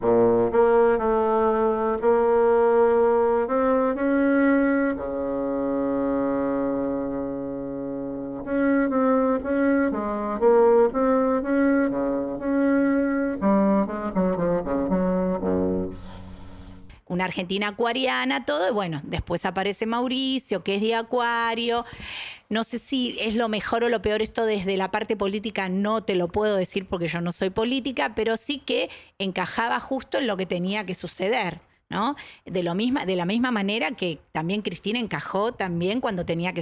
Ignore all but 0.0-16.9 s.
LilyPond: \new Staff \with { instrumentName = "bassoon" } { \time 4/4 \tempo 4 = 121 ais,4 ais4 a2 | ais2. c'4 | cis'2 cis2~ | cis1~ |
cis4 cis'4 c'4 cis'4 | gis4 ais4 c'4 cis'4 | cis4 cis'2 g4 | gis8 fis8 f8 cis8 fis4 fis,4 | }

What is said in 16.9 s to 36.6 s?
una Argentina acuariana, todo, y bueno, después aparece Mauricio, que es de Acuario. No sé si es lo mejor o lo peor esto desde la parte política, no te lo puedo decir porque yo no soy política, pero sí que encajaba justo en lo que tenía que suceder. ¿No? De, lo misma, de la misma manera que también Cristina encajó también cuando tenía que